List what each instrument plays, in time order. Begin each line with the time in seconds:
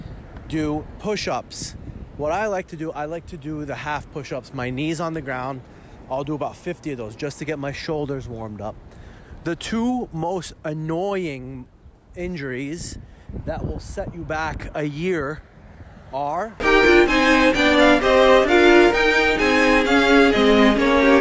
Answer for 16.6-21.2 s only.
16.60 cello D#4, viola G4, violin A#4 G5
16.85 cello D4, viola F4
17.06 cello C4, viola D#4, violin C5 G#5
17.53 cello B3, viola D4, violin D5 G5
17.78 violin F5
18.00 cello C4, viola G4, violin C5 D#5
18.43 cello D4, viola F4, violin A#4 F5
18.92 viola D#4, cello D#4, violin G5
19.37 cello C4, violin G#4 G#5
19.85 viola C#4, cello C#4, violin F5
20.31 cello G#3, viola C4, violin D#5
20.74 cello A#3, viola C#4, violin C#5
21.01 violin G4